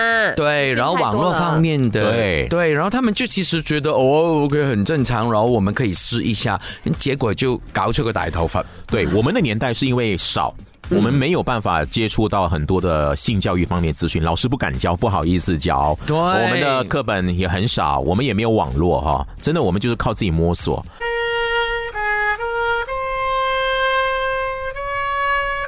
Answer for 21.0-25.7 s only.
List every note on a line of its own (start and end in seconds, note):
21.00 21.92 A#4
21.93 22.38 G#4
22.38 22.85 A#4
22.87 24.74 C5
24.74 25.67 C#5